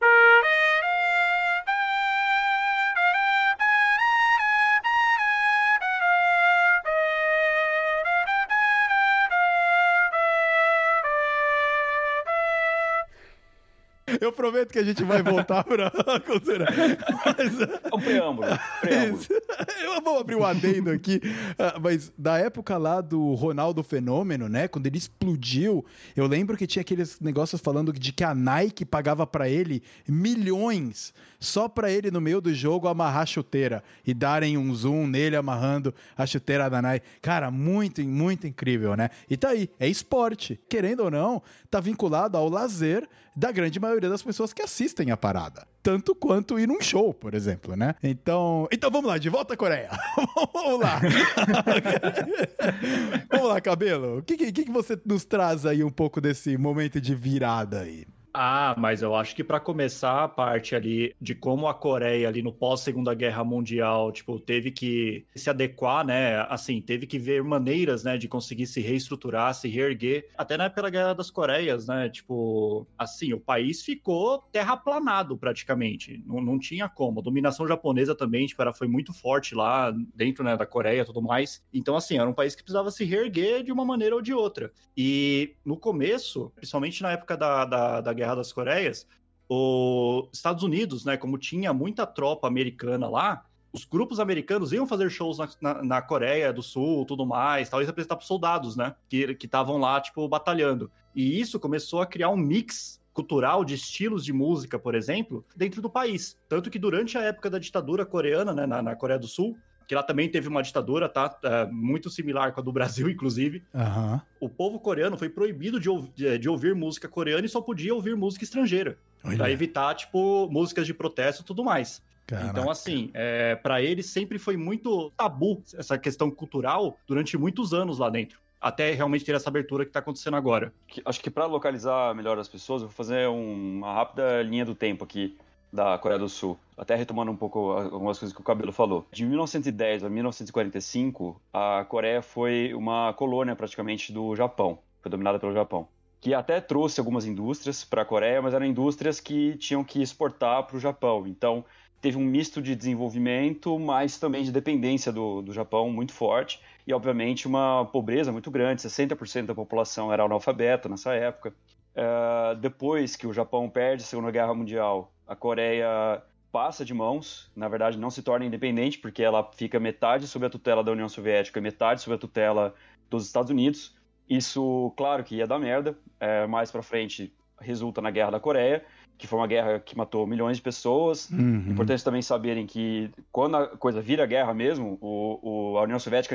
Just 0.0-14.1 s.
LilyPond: \new Staff \with { instrumentName = "trumpet" } { \time 4/4 \tempo 4 = 147 ais'4 dis''4 f''2 | g''2.~ g''16 f''8 g''16~ | g''8. gis''4 ais''4 gis''4 ais''16~ | ais''8. gis''4. fis''8 f''4~ f''16~ |
f''8. dis''2. f''16~ | f''16 g''8 gis''4 g''4 f''4~ f''16~ | f''8. e''2~ e''16 d''4~ | d''2 e''2 | }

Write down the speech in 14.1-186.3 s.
Eu prometo que a gente vai voltar pra cultura. Mas... É um preâmbulo. preâmbulo. Eu vou abrir um adendo aqui, ah, mas da época lá do Ronaldo Fenômeno, né, quando ele explodiu, eu lembro que tinha aqueles negócios falando de que a Nike pagava para ele milhões só para ele no meio do jogo amarrar a chuteira e darem um zoom nele amarrando a chuteira da Nike. Cara, muito, muito incrível, né? E tá aí, é esporte. Querendo ou não, tá vinculado ao lazer da grande maioria das pessoas que assistem a parada. Tanto quanto ir num show, por exemplo, né? Então, então vamos lá, de volta à Coreia. vamos lá. vamos lá, Cabelo. O que, que, que você nos traz aí um pouco desse momento de virada aí? Ah, mas eu acho que para começar a parte ali de como a Coreia ali no pós Segunda Guerra Mundial, tipo, teve que se adequar, né? Assim, teve que ver maneiras, né, de conseguir se reestruturar, se reerguer. Até na época da Guerra das Coreias, né? Tipo, assim, o país ficou terraplanado praticamente. Não, não tinha como. A dominação japonesa também, tipo, ela foi muito forte lá dentro, né, da Coreia, tudo mais. Então, assim, era um país que precisava se reerguer de uma maneira ou de outra. E no começo, principalmente na época da, da, da Guerra das Coreias, os Estados Unidos, né, como tinha muita tropa americana lá, os grupos americanos iam fazer shows na, na, na Coreia do Sul, tudo mais, talvez representar para soldados, né, que estavam lá, tipo, batalhando. E isso começou a criar um mix cultural de estilos de música, por exemplo, dentro do país. Tanto que durante a época da ditadura coreana, né, na, na Coreia do Sul, que lá também teve uma ditadura, tá? É, muito similar com a do Brasil, inclusive. Uhum. O povo coreano foi proibido de, de, de, ouvir música coreana e só podia ouvir música estrangeira. para evitar, tipo, músicas de protesto e tudo mais. Caraca. Então, assim, é, para eles sempre foi muito tabu essa questão cultural durante muitos anos lá dentro. até realmente ter essa abertura que está acontecendo agora. Acho que para localizar melhor as pessoas, eu vou fazer uma rápida linha do tempo aqui da Coreia do Sul. Até retomando um pouco algumas coisas que o Cabelo falou. De 1910 a 1945, a Coreia foi uma colônia praticamente do Japão. Foi dominada pelo Japão. Que até trouxe algumas indústrias para a Coreia, mas eram indústrias que tinham que exportar para o Japão. Então, teve um misto de desenvolvimento, mas também de dependência do, do Japão muito forte. E, obviamente, uma pobreza muito grande. 60% da população era analfabeta nessa época. Uh, depois que o Japão perde a Segunda Guerra Mundial, a Coreia passa de mãos, na verdade não se torna independente, porque ela fica metade sob a tutela da União Soviética e metade sob a tutela dos Estados Unidos. Isso, claro que ia dar merda, é, mais para frente resulta na Guerra da Coreia, que foi uma guerra que matou milhões de pessoas. Uhum. Importante também saberem que quando a coisa vira guerra mesmo, o, o, a União Soviética